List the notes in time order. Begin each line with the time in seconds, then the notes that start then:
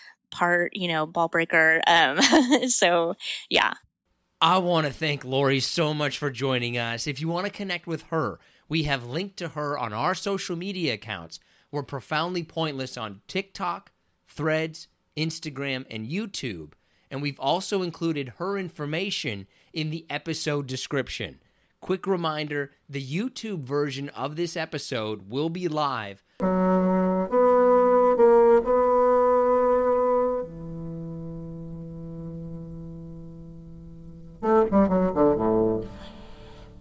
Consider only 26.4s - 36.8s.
26.40 F#3
27.29 B3
28.16 A#3
28.64 B3
30.42 E3
34.41 A3
34.71 G3
34.88 F#3
35.14 D3
35.35 A2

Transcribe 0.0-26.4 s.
part, you know, ball breaker. Um, so yeah. I want to thank Lorie so much for joining us. If you want to connect with her, we have linked to her on our social media accounts. We're profoundly pointless on TikTok, Threads, Instagram, and YouTube. And we've also included her information in the episode description. Quick reminder the YouTube version of this episode will be live